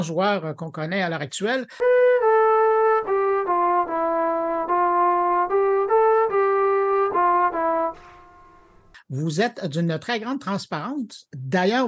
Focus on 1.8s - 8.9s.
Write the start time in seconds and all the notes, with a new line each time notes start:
1.80 B4
2.21 A4
3.07 G4
3.46 F4
3.87 E4
4.68 F4
5.49 G4
5.88 A4
6.29 G4
7.13 F4
7.52 E4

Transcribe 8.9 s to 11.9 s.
vous êtes d'une très grande transparence. D'ailleurs,